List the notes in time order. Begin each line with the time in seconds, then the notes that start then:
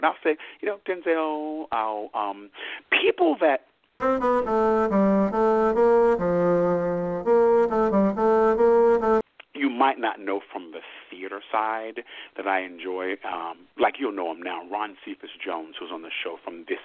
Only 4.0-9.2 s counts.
4.00 C4
4.20 B3
4.45 A3
4.90 G3
5.31 A3
5.74 A#3
6.17 F3
7.24 A#3
7.69 A3
7.90 G3
8.16 A3
8.56 A#3
9.00 A3